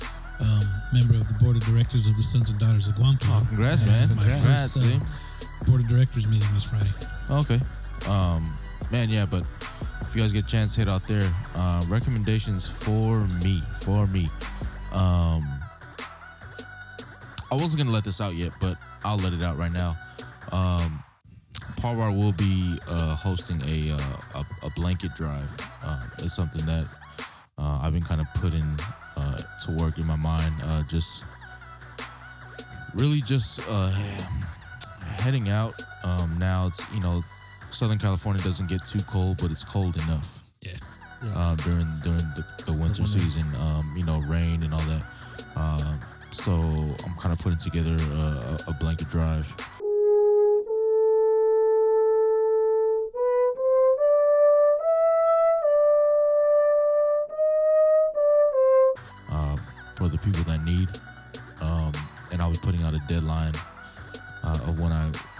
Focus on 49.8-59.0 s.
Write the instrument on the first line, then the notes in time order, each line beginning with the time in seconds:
horn
49.80 G#4
50.66 A4
53.14 B4
53.55 C5
53.97 D5
54.80 E5
55.62 D5
57.29 D#5
58.14 D5
58.52 C5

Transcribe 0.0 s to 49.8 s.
um, member of the board of directors of the Sons and Daughters of Guam Club. oh, congrats, That's man! my Congrats, first, uh, board of directors meeting this Friday. Okay. Um, man, yeah, but if you guys get a chance, head out there. Uh, recommendations for me, for me. Um, I wasn't gonna let this out yet, but I'll let it out right now. Um, Parwar will be uh, hosting a, uh, a a blanket drive. Uh, it's something that uh, I've been kind of putting uh, to work in my mind. Uh, just really just uh, heading out. Um, now it's you know Southern California doesn't get too cold, but it's cold enough Yeah. uh, during during the, the winter season. Um, you know, rain and all that. So I'm kind of putting together a, a blanket drive